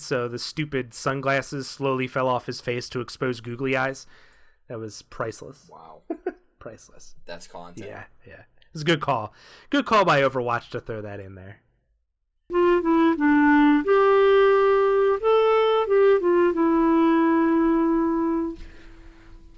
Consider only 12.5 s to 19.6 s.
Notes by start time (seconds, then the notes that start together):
12.50 F4
12.81 E4
13.16 D4
13.84 G4
15.20 A4
15.86 G4
16.20 F4
16.53 E4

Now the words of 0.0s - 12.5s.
So the stupid sunglasses slowly fell off his face to expose googly eyes. That was priceless. wow, Priceless. that's content. Yeah, yeah. It's a good call. Good call by Overwatch to throw that in there.